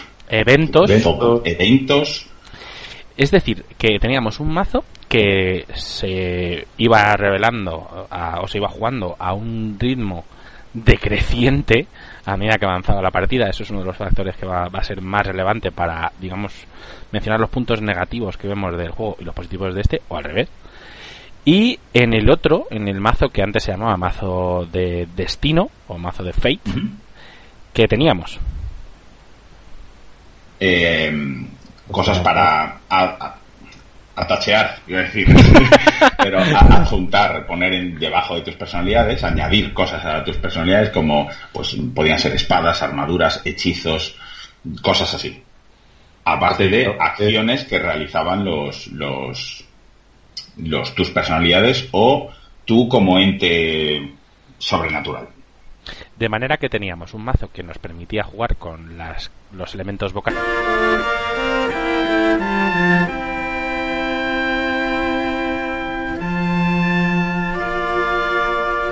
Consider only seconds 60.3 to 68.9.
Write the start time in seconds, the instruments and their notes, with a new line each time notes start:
60.30 cello A#3 F4, viola D5, oboe F5
60.64 cello A3
61.00 cello A#3 A#4
61.36 cello C4
61.69 cello A#3 E4, viola C5, oboe G5
62.07 cello A3
62.38 cello G3 F4, oboe A5
62.72 cello F3
63.06 cello C4 E4, oboe G5
66.17 cello F3 F4, oboe A5
67.54 cello A#3, viola D5, oboe F5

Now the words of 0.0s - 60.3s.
eventos. Eventos. eventos. Es decir, que teníamos un mazo que se iba revelando a, o se iba jugando a un ritmo decreciente a medida que avanzaba la partida. Eso es uno de los factores que va, va, a ser más relevante para, digamos, mencionar los puntos negativos que vemos del juego y los positivos de este, o al revés. Y en el otro, en el mazo que antes se llamaba mazo de destino, o mazo de fate, uh -huh. que teníamos. Eh, cosas para a, a, atachear, iba a decir, pero adjuntar, poner en, debajo de tus personalidades, añadir cosas a tus personalidades como, pues, podían ser espadas, armaduras, hechizos, cosas así. Aparte de acciones que realizaban los, los, los, tus personalidades o tú como ente sobrenatural. De manera que teníamos un mazo que nos permitía jugar con las, los elementos boca